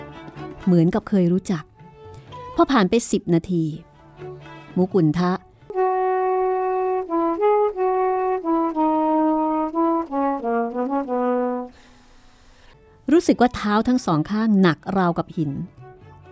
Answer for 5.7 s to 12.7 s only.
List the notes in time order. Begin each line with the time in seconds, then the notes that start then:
5.70 F#4
7.05 E4
7.37 G#4
7.72 F#4
8.40 E4
8.72 D#4
9.70 E4
10.07 C#4
10.39 A#3
10.72 B3
10.86 C#4
11.04 B3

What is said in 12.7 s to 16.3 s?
รู้สึกว่าเท้าทั้งสองข้างหนักราวกับหิน